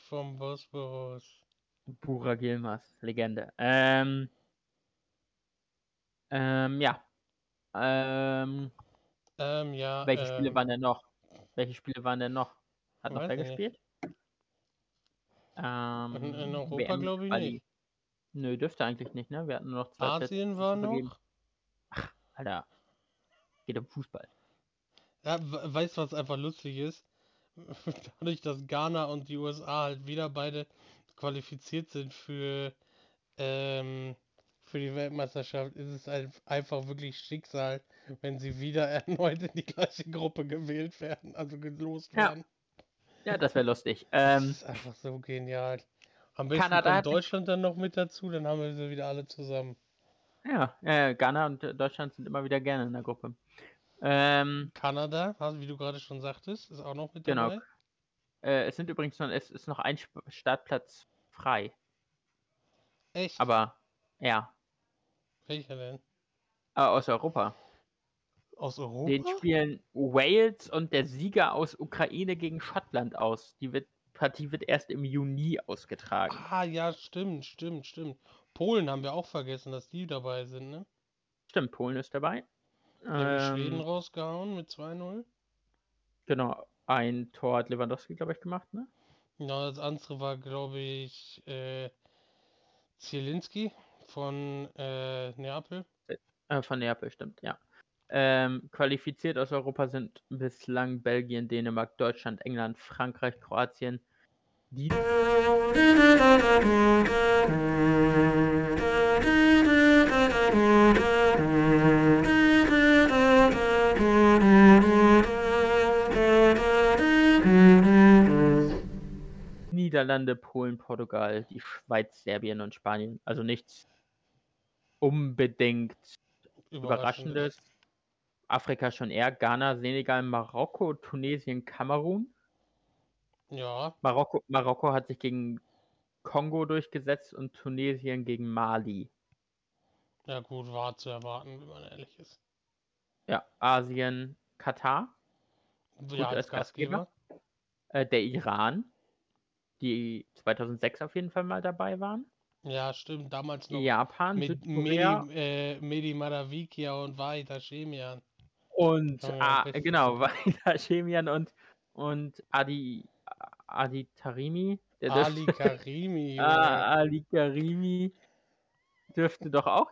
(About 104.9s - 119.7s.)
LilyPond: \new Staff \with { instrumentName = "cello" } { \time 4/4 \tempo 4 = 139 ais2 dis'8 d'8 c'8 ais8 | gis4 ais4 dis2~ | dis4 ais4 dis'4 d'4 | c'8 ais8 gis4 ais4 dis4~ |
dis4 dis'4 d'4 c'4 | ais4 gis4 g4 gis4 | ais2 a4 ais4 | dis'4 fis4 g4 d4 | }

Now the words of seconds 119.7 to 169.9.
Niederlande, Polen, Portugal, die Schweiz, Serbien und Spanien. Also nichts unbedingt Überraschendes. Afrika schon eher. Ghana, Senegal, Marokko, Tunesien, Kamerun. Ja, Marokko, Marokko hat sich gegen Kongo durchgesetzt und Tunesien gegen Mali. ja gut, war zu erwarten, wenn man ehrlich ist. Ja, Asien, Katar, Ja, als als Gastgeber. äh, der Iran, die 2006 auf jeden Fall mal dabei waren. Ja, stimmt, damals noch Japan, mit Südkorea Medi, äh, Medi Madavikia und Vahida Shemian. und ah, genau, Walida Chemian und und Adi Adi Tarimi, der Ali Karimi. ah, Ali Karimi dürfte doch auch